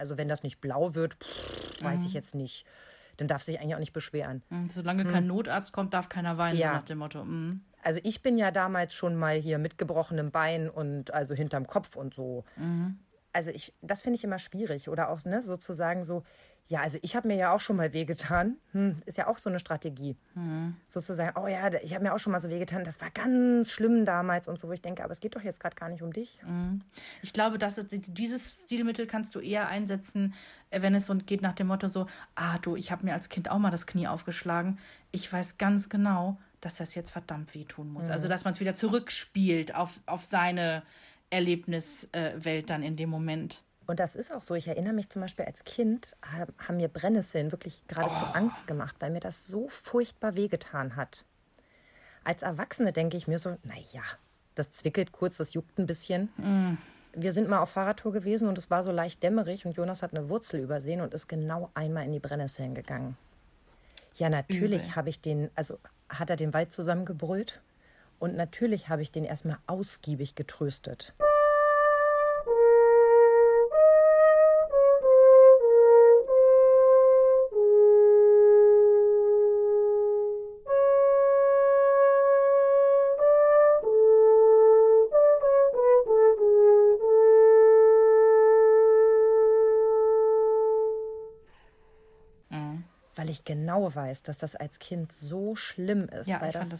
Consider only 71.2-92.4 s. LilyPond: \new Staff \with { instrumentName = "horn" } { \time 4/4 \tempo 4 = 95 d''2 ais'2 | dis''4. cis''8 c''4 ais'4 | c''2 gis'2~ | gis'2. cis''4~ |
cis''2. d''4 | a'2 d''8 cis''8 b'8 a'8 | gis'4 a'2.~ | a'1 | }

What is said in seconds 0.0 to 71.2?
Also wenn das nicht blau wird, pff, weiß mhm. ich jetzt nicht. Dann darf sich eigentlich auch nicht beschweren. Mhm, solange mhm. kein Notarzt kommt, darf keiner weinen, ja. so nach dem Motto. Mhm. Also ich bin ja damals schon mal hier mit gebrochenem Bein und also hinterm Kopf und so. Mhm also ich, das finde ich immer schwierig. Oder auch ne, sozusagen so, ja, also ich habe mir ja auch schon mal wehgetan. Hm, ist ja auch so eine Strategie. Mhm. Sozusagen, oh ja, ich habe mir auch schon mal so wehgetan. Das war ganz schlimm damals und so, wo ich denke, aber es geht doch jetzt gerade gar nicht um dich. Mhm. Ich glaube, dass es, dieses Stilmittel kannst du eher einsetzen, äh, wenn es so geht nach dem Motto so, ah du, ich habe mir als Kind auch mal das Knie aufgeschlagen. Ich weiß ganz genau, dass das jetzt verdammt wehtun muss. Mhm. Also, dass man es wieder zurückspielt auf, auf seine Erlebniswelt dann in dem Moment. Und das ist auch so. Ich erinnere mich zum Beispiel als Kind, haben mir Brennnesseln wirklich geradezu oh. Angst gemacht, weil mir das so furchtbar wehgetan hat. Als Erwachsene denke ich mir so, naja, das zwickelt kurz, das juckt ein bisschen. Mm. Wir sind mal auf Fahrradtour gewesen und es war so leicht dämmerig und Jonas hat eine Wurzel übersehen und ist genau einmal in die Brennnesseln gegangen. Ja, natürlich habe ich den, also hat er den Wald zusammengebrüllt und natürlich habe ich den erstmal ausgiebig getröstet.